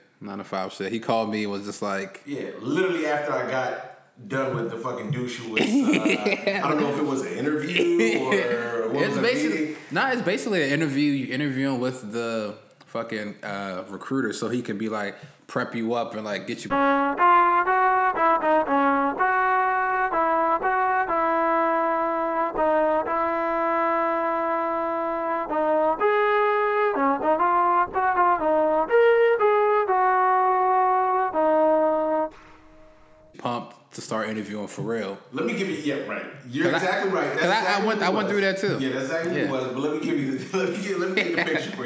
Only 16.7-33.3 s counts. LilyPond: \new Staff \with { instrumentName = "trombone" } { \time 4/4 \tempo 4 = 123 cis'4 f'4 fis'4 e'8 dis'8 | cis'4 fis'2 e'4 | fis'4 e'2. | dis'4 e'2.~ |
e'2 dis'4 gis'4~ | gis'4 cis'8 dis'8 f'4 fis'8 f'8 | dis'4 ais'4 gis'4 fis'4~ | fis'2 dis'2 | }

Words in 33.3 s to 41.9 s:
pumped to start interviewing for real. Let me give you yeah right. You're 'Cause I- exactly right. That's 'cause I- I went- I went through that too. Yeah, that's exactly Yeah. what it was. But let me give you the, let me get, let me get the picture for